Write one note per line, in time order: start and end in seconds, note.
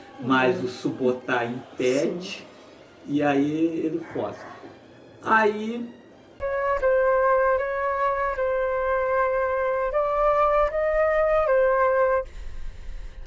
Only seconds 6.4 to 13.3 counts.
6.40 6.79 C#5
6.81 7.58 C5
7.58 8.36 C#5
8.36 9.92 C5
9.92 10.70 D5
10.70 11.46 D#5
11.46 12.24 C5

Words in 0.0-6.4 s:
mas uhum. o Subotai impede, Sim. e aí ele foge. Aí